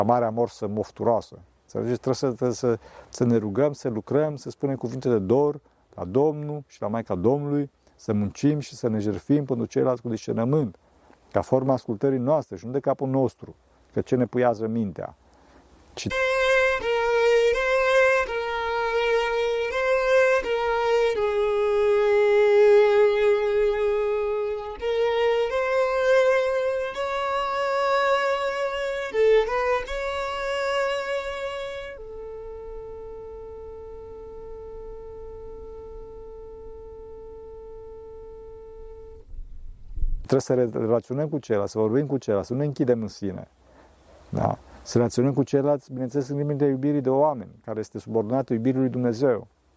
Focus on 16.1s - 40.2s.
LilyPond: \new Staff \with { instrumentName = "violin" } { \time 4/4 \tempo 4 = 83 c''4 ais'4 c''4 ais'4~ | ais'4 c''4 ais'4 gis'4~ | gis'1 | ais'4 c''2 cis''4~ |
cis''2 a'8 b'8 cis''4~ | cis''2 a'2~ | a'1~ | a'1 | }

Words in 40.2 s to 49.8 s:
trebuie să relaționăm cu ceilalți, să vorbim cu ceilalți, să nu ne închidem în sine. Da? Să relaționăm cu ceilalți, bineînțeles, în limite iubirii de oameni, care este subordonată iubirii lui Dumnezeu.